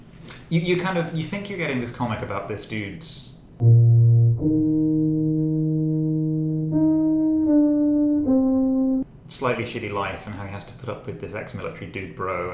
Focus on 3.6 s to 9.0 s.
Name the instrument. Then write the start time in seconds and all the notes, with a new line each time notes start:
tuba
3.60 A#2
4.41 D#3
6.71 D#4
7.46 D4
8.26 C4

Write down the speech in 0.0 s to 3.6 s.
you, you kind of you think you're getting this comic about this dude's